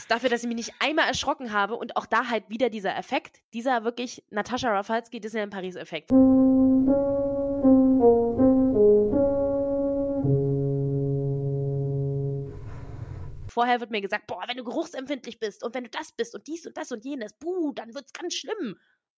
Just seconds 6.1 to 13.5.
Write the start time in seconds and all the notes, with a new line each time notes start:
6.10 C4
6.87 C#4
7.62 C4
7.99 A#3
8.38 C4
8.73 G#3
9.11 C#4
10.23 C#3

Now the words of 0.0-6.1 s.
Dafür, dass ich mich nicht einmal erschrocken habe und auch da halt wieder dieser Effekt, dieser wirklich Natascha Rafalski Disneyland Paris Effekt.